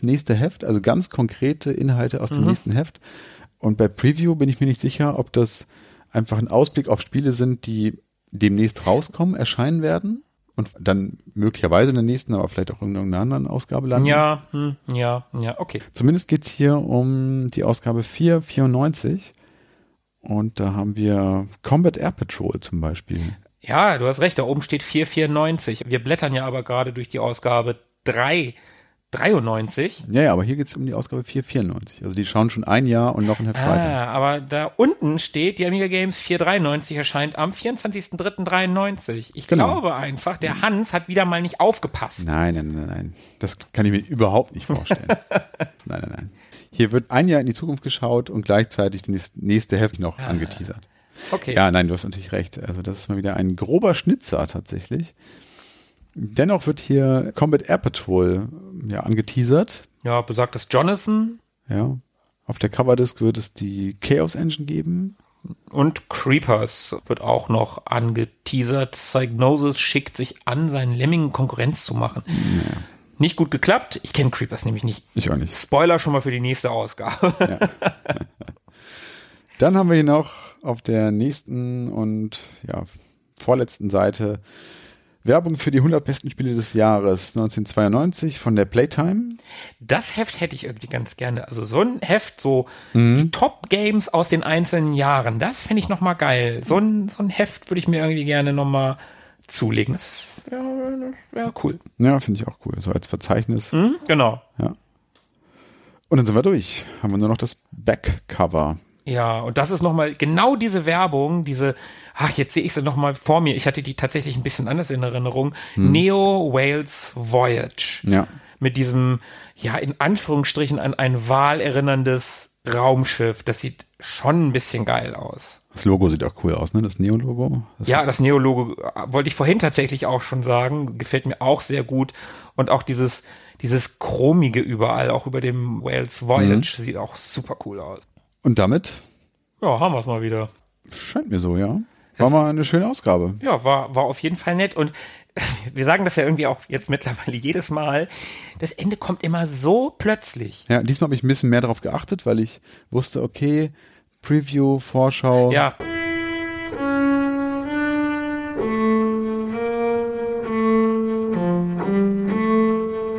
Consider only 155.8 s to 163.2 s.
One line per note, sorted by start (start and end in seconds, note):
155.80 156.72 E4
156.74 157.65 C#4
157.65 158.57 D4
158.61 159.53 A3
159.53 160.45 A#3
160.45 161.34 A3
161.34 161.80 F3
161.83 162.29 G3
162.30 163.19 A3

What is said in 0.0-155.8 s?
nächste Heft, also ganz konkrete Inhalte aus dem nächsten Heft. Und bei Preview bin ich mir nicht sicher, ob das einfach ein Ausblick auf Spiele sind, die demnächst rauskommen, erscheinen werden und dann möglicherweise in der nächsten, aber vielleicht auch in irgendeiner anderen Ausgabe landen. Ja, hm, ja, ja, okay. Zumindest geht's hier um die Ausgabe 494. Und da haben wir Combat Air Patrol zum Beispiel. Ja, du hast recht, da oben steht 494. Wir blättern ja aber gerade durch die Ausgabe 393. Ja, ja, aber hier geht's um die Ausgabe 494. Also die schauen schon ein Jahr und noch ein Heft weiter. Ah, aber da unten steht, die Amiga Games 493 erscheint am 24.03.93. Ich Genau. glaube einfach, der Hans hat wieder mal nicht aufgepasst. Nein, nein, nein, nein. Das kann ich mir überhaupt nicht vorstellen. nein, nein, nein. Hier wird ein Jahr in die Zukunft geschaut und gleichzeitig das nächste Heft noch angeteasert. Okay. Ja, nein, du hast natürlich recht. Also das ist mal wieder ein grober Schnitzer tatsächlich. Dennoch wird hier Combat Air Patrol ja angeteasert. Ja, besagtes Jonathan Ja. Auf der Coverdisk wird es die Chaos Engine geben. und Creepers wird auch noch angeteasert. Psygnosis schickt sich an, seinen Lemmingen Konkurrenz zu machen. Nicht gut geklappt. Ich kenne Creepers nämlich nicht. Ich auch nicht. Spoiler schon mal für die nächste Ausgabe. Dann haben wir hier noch auf der nächsten und ja, vorletzten Seite Werbung für die 100 besten Spiele des Jahres 1992 von der Playtime. Das Heft hätte ich irgendwie ganz gerne. Also so ein Heft, so die Top-Games aus den einzelnen Jahren, das fände ich nochmal geil. So ein, so ein Heft würde ich mir irgendwie gerne nochmal zulegen. Das wäre wär cool. Ja, finde ich auch cool. So als Verzeichnis. Hm? Genau. Ja. Und dann sind wir durch. Haben wir nur noch das Backcover. Ja, und das ist nochmal genau diese Werbung, diese, ach, jetzt sehe ich sie nochmal vor mir. Ich hatte die tatsächlich ein bisschen anders in Erinnerung. Neo Wales Voyage. Ja. Mit diesem, ja, in Anführungsstrichen an ein Wal erinnerndes Raumschiff. Das sieht schon ein bisschen geil aus. Das Logo sieht auch cool aus, ne? Das Neo-Logo. Ja, das Neo-Logo äh, wollte ich vorhin tatsächlich auch schon sagen. Gefällt mir auch sehr gut. Und auch dieses, dieses Chromige überall, auch über dem Wales Voyage, sieht auch super cool aus. Und damit Ja, haben wir es mal wieder. scheint mir so, ja. War mal eine schöne Ausgabe. Ja, war, war auf jeden Fall nett. Und wir sagen das ja irgendwie auch jetzt mittlerweile jedes Mal. Das Ende kommt immer so plötzlich. Ja, diesmal habe ich ein bisschen mehr darauf geachtet, weil ich wusste, okay, Preview, Vorschau, Ja,